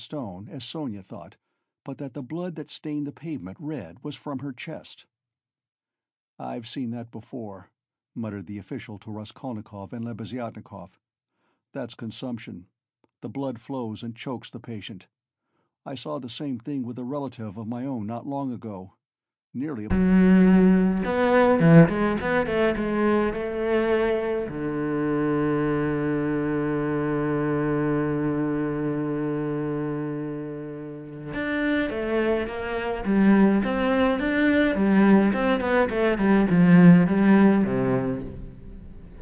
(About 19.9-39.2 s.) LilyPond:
\new Staff \with { instrumentName = "cello" } { \time 4/4 \tempo 4 = 105 fis2 b4 e8 gis8 | b8 a8 gis4 a2 | d1~ | d1~ |
d1 | d'4 a4 ais4 g4 | c'4 d'4 g4 c'8 b8 | a8 g8 f4 g4 c4 | }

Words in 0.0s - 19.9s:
stone, as Sonia thought, but that the blood that stained the pavement red was from her chest. "I've seen that before," muttered the official to Raskolnikov and Lebeziatnikov. "That's consumption. The blood flows and chokes the patient. I saw the same thing with a relative of my own not long ago. Nearly a